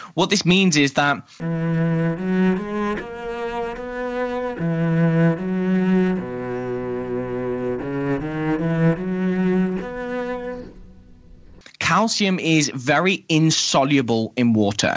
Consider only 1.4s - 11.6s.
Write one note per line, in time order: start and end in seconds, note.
1.40 2.17 E3
2.17 2.57 F#3
2.57 2.97 G#3
2.99 3.76 A#3
3.76 4.56 B3
4.59 5.37 E3
5.37 6.17 F#3
6.19 7.79 B2
7.81 8.20 C#3
8.20 8.59 D#3
8.59 8.96 E3
8.96 9.76 F#3
9.81 10.61 B3